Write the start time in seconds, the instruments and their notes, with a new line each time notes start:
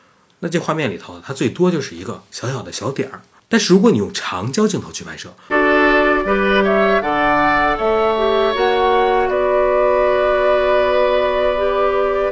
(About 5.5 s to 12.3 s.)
5.50 bassoon D4, clarinet F#4, oboe A4, flute D5
6.25 bassoon G3, clarinet G4, oboe B4
6.64 oboe C#5, flute E5
7.01 bassoon D3, clarinet A4, oboe D5, flute F#5
7.77 bassoon A3, oboe C#5, flute E5
8.17 clarinet G4
8.54 bassoon A#3, clarinet F#4, flute F#5
9.28 bassoon B3, oboe B4, flute D5
11.57 clarinet G4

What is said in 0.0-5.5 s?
那这画面里头它最多就是一个小小的小点儿。但是如果你用长焦镜头去拍摄，